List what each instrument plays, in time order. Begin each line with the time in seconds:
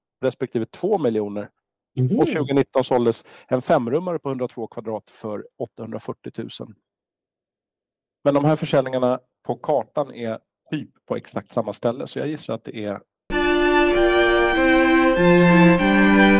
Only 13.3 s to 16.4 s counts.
13.30 cello D4, viola F4, violin D5 A5
13.95 cello A#3, violin G5
14.53 cello C4, viola E4, violin C5
15.15 cello F3, viola F4, violin A5
15.50 viola E4
15.78 cello G3, viola D4, violin G5
16.12 violin B4